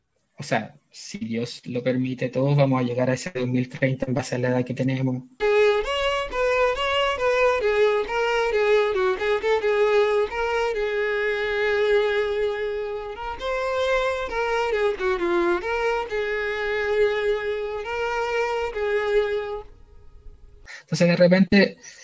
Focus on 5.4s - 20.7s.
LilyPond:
\new Staff \with { instrumentName = "violin" } { \time 4/4 \tempo 4 = 135 gis'4 cis''4 b'4 cis''4 | b'4 gis'4 ais'4 gis'4 | fis'8 gis'8 a'8 gis'4. ais'4 | gis'1~ |
gis'4. ais'8 c''2 | ais'4 gis'8 fis'8 f'4 ais'4 | gis'1 | ais'2 gis'2 | }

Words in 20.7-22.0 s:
Entonces, de repente,